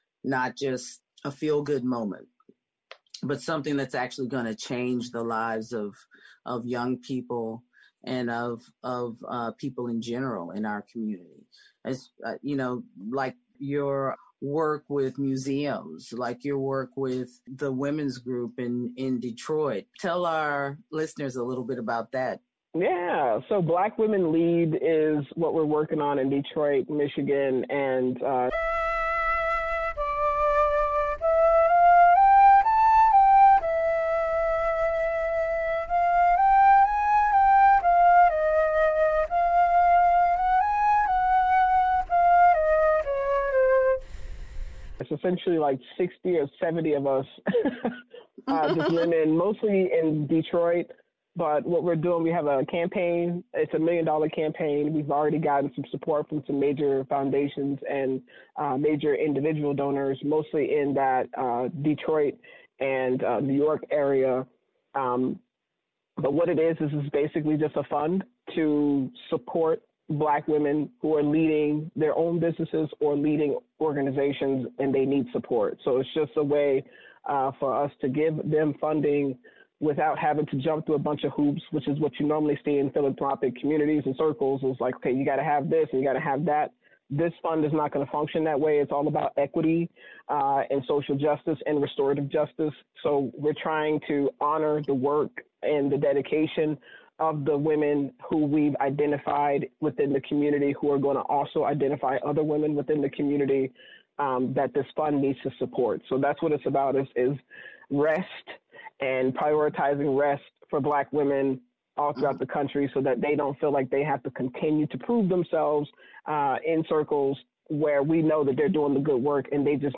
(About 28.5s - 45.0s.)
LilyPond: \new Staff \with { instrumentName = "flute" } { \time 4/4 \tempo 4 = 124 e''2. d''4~ | d''4. e''4 f''4 g''8~ | g''8 a''4 g''4 e''4.~ | e''2.~ e''16 f''8.~ |
f''16 g''4 gis''4 g''4 f''8.~ | f''16 dis''2 f''4.~ f''16~ | f''8 fis''8 gis''4 fis''2 | f''4 dis''4 cis''4 c''4 | }